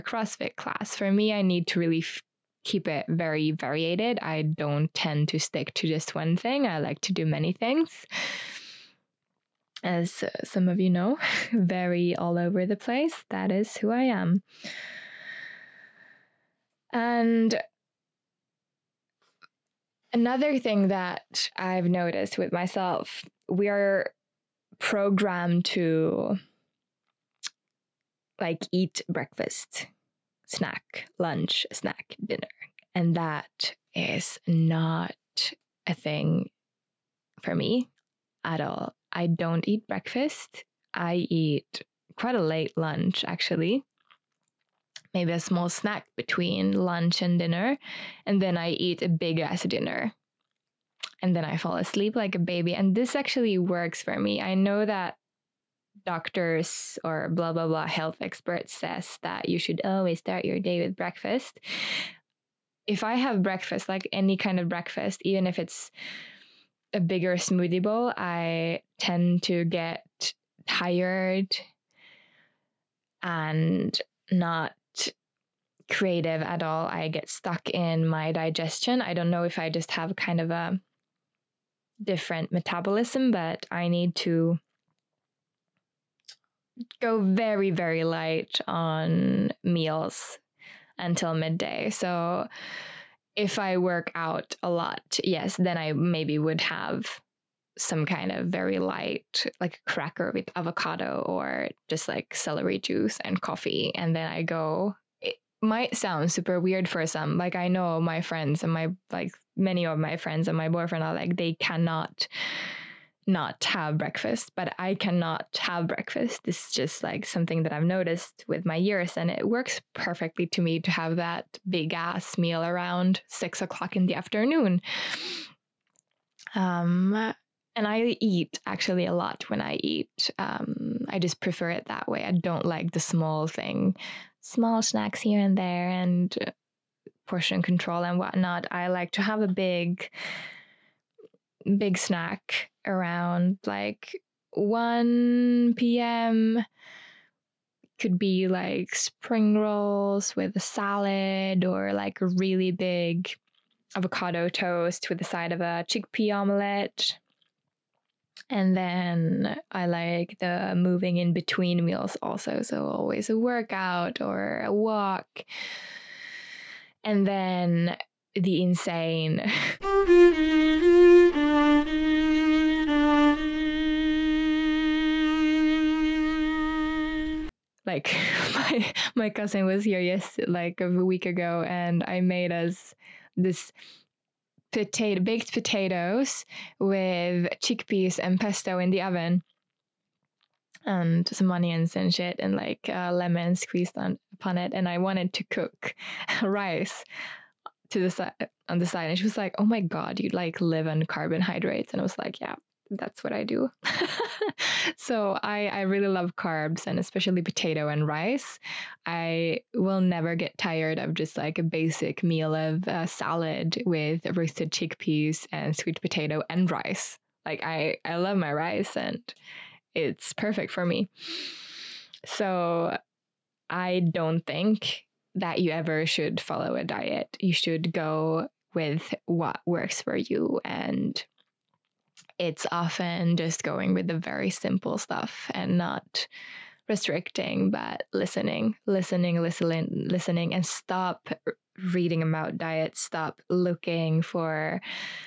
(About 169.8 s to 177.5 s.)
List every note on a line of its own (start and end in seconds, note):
169.82 170.07 G4
170.07 170.32 F4
170.32 170.80 D#4
170.80 171.31 F4
171.34 171.85 D4
171.86 172.87 D#4
172.87 173.36 D4
173.36 177.46 D#4